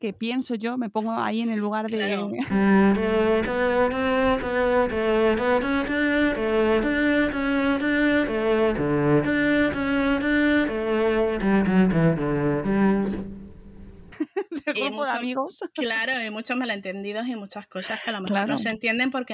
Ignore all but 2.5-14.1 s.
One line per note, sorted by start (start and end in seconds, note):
2.50 2.95 G3
2.95 3.43 A3
3.46 3.91 B3
3.91 4.39 C4
4.41 4.90 B3
4.90 5.37 A3
5.37 5.61 B3
5.61 5.86 C#4
5.87 6.35 D4
6.35 6.82 A3
6.82 7.31 D4
7.31 7.80 C#4
7.80 8.27 D4
8.27 8.75 A3
8.77 9.24 D3
9.24 9.73 D4
9.73 10.21 C#4
10.21 10.67 D4
10.67 11.40 A3
11.41 11.65 G3
11.66 11.90 F#3
11.92 12.16 E3
12.16 12.63 D3
12.63 13.11 G3